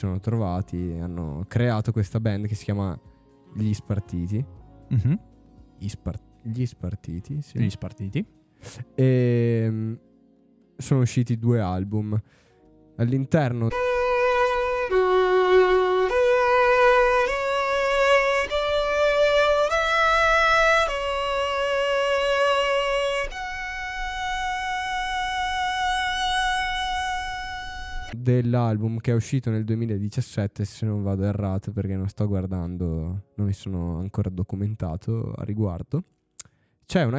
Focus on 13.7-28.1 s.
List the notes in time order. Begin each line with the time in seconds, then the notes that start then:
13.71 B4
14.89 F#4
16.09 B4
17.27 C#5
18.50 D5
19.69 E5
20.87 C#5
23.31 F#5